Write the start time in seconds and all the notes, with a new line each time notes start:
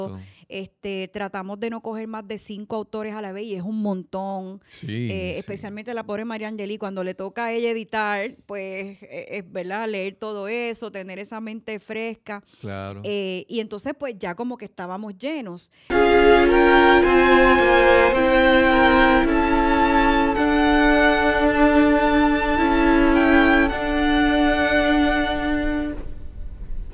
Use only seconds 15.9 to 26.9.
15.90 C#4 F4 G#4 F5
16.48 A#4 G5
17.02 C4 C5 G#5
17.59 A#3
18.12 C4 E4 G5
18.70 A#4
19.24 C#4 A4 A5
20.34 D4 F#5
21.48 A5
22.57 C#4 E4
23.14 G5
23.68 D4 F#5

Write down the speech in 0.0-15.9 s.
Exacto. Este, tratamos de no coger más de cinco autores a la vez y es un montón. Sí, Eh, sí. Especialmente la pobre María Angeli, cuando le toca a ella editar, pues eh, es verdad, leer todo eso, tener esa mente fresca. Claro. Eh, y entonces, pues ya como que estábamos llenos.